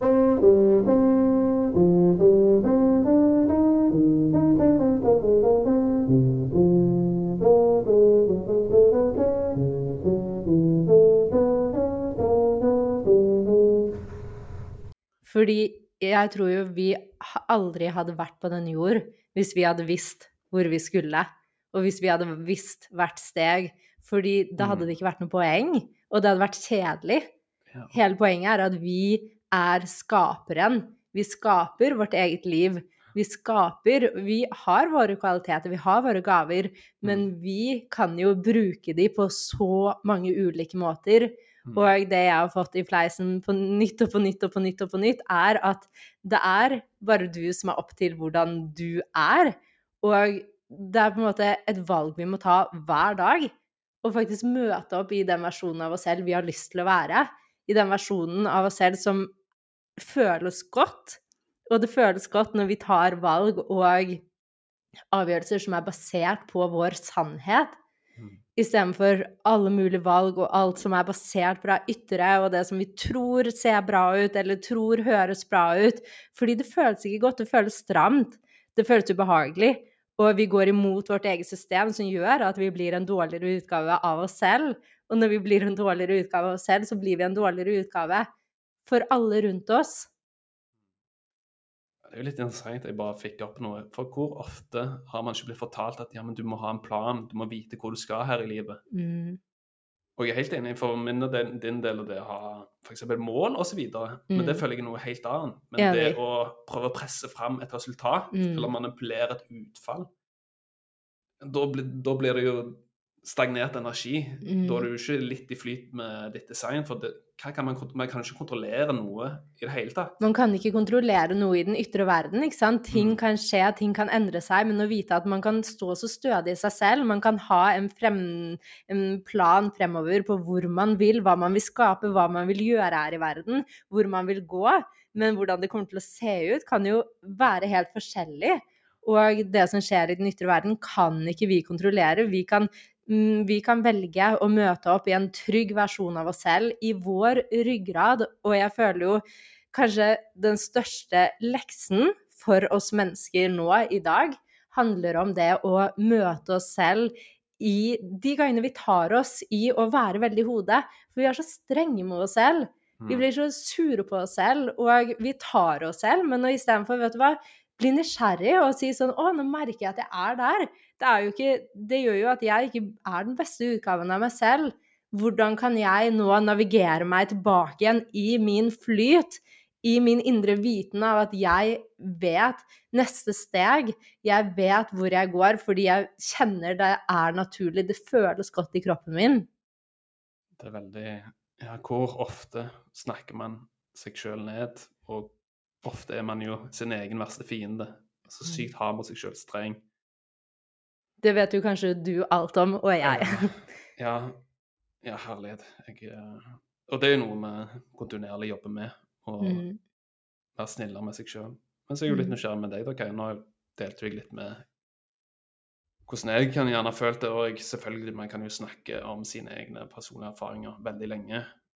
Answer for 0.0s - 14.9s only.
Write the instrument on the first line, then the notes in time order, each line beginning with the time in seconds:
tuba
0.01 C4
0.40 G3
0.86 C4
1.74 F3
2.18 G3
2.63 C4
3.04 D4
3.48 D#4
3.90 D#3
4.33 D#4
4.58 D4
4.78 C4
5.04 A#3
5.21 G#3
5.42 A#3
5.64 C4
6.07 C3
6.53 F3
7.40 A#3
7.86 G#3
8.27 F#3
8.47 G#3
8.71 A3
8.92 B3
9.16 C#4
9.55 C#3
10.03 F#3
10.45 E3
10.87 A3
11.31 B3
11.73 C#4
12.18 A#3
12.60 B3
13.05 G3
13.45 G#3